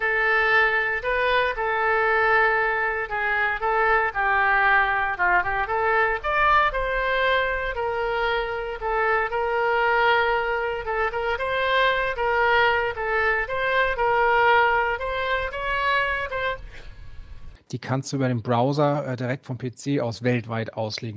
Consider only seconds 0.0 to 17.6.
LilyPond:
\new Staff \with { instrumentName = "oboe" } { \time 4/4 \tempo 4 = 116 a'2 b'4 a'4~ | a'2 gis'4 a'4 | g'2 f'8 g'8 a'4 | d''4 c''2 ais'4~ |
ais'4 a'4 ais'2~ | ais'4 a'8 ais'8 c''4. ais'8~ | ais'4 a'4 c''4 ais'4~ | ais'4 c''4 cis''4. c''8 | }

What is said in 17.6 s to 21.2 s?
Die kannst du über den Browser äh, direkt vom PC aus weltweit auslegen.